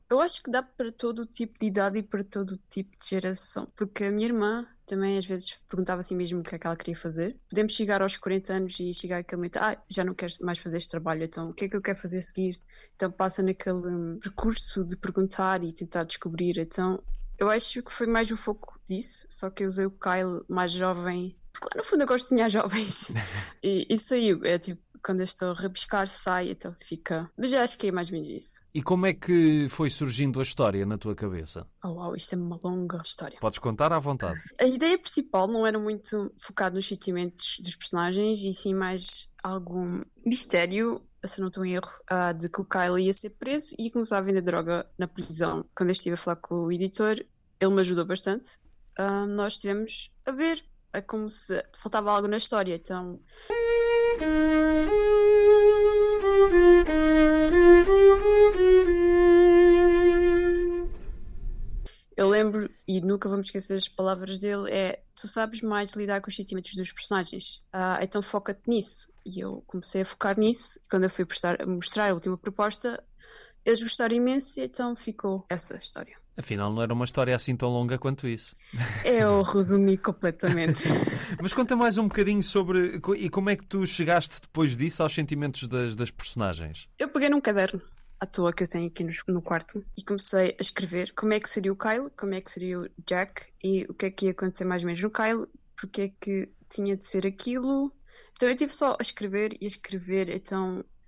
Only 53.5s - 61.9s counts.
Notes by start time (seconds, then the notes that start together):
53.50 A#4
54.20 D#4
54.87 G#4
56.21 G4
56.50 F4
56.87 D#4
57.51 F4
57.86 G4
58.20 G#4
58.54 F#4
58.85 F4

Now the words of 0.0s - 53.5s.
Eu acho que dá para todo o tipo de idade e para todo o tipo de geração, porque a minha irmã também às vezes perguntava assim mesmo o que é que ela queria fazer. Podemos chegar aos 40 anos e chegar àquele momento, ah, já não quero mais fazer este trabalho, então o que é que eu quero fazer a seguir? Então passa naquele um, percurso de perguntar e tentar descobrir. Então eu acho que foi mais o foco disso, só que eu usei o Kyle mais jovem, porque lá no fundo eu gosto de sonhar jovens. e, e saiu, é tipo, quando eu estou a rabiscar sai, então fica. Mas já acho que é mais ou menos isso. E como é que foi surgindo a história na tua cabeça? Oh, uau, isto é uma longa história. Podes contar à vontade. A ideia principal não era muito focada nos sentimentos dos personagens e sim mais algum mistério se não estou em erro, uh, de que o Kyle ia ser preso e começar a vender droga na prisão. Quando eu estive a falar com o editor, ele me ajudou bastante. Uh, nós estivemos a ver é como se faltava algo na história, então